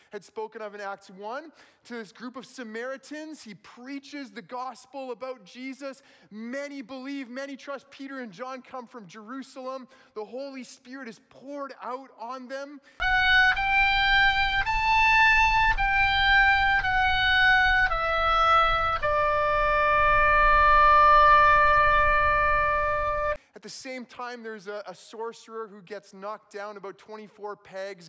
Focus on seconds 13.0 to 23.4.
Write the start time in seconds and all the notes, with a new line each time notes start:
13.00 F#5
13.56 G5
14.65 A5
15.77 G5
16.83 F#5
17.89 E5
19.01 D5